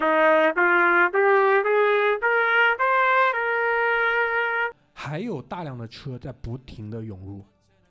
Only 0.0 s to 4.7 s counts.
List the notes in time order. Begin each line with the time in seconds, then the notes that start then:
0.00 D#4
0.56 F4
1.13 G4
1.63 G#4
2.21 A#4
2.79 C5
3.33 A#4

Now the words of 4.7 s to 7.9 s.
还有大量的车在不停的涌入